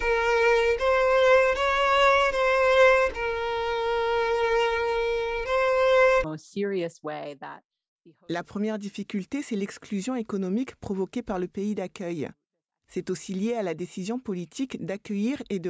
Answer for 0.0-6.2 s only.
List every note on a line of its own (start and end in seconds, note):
0.00 0.77 A#4
0.78 1.55 C5
1.55 2.32 C#5
2.32 3.10 C5
3.14 5.45 A#4
5.45 6.23 C5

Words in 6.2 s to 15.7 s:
La première difficulté, c'est l'exclusion économique provoquée par le pays d'accueil. C'est aussi lié à la décision politique d'accueillir et de